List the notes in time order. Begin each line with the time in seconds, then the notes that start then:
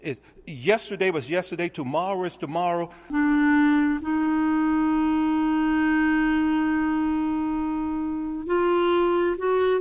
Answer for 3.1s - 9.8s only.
3.10 D4
4.01 D#4
8.46 F4
9.37 F#4